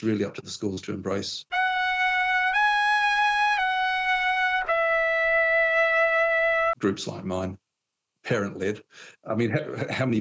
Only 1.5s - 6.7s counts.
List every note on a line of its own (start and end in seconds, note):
1.52 2.52 F#5
2.52 3.58 G#5
3.58 4.63 F#5
4.67 6.73 E5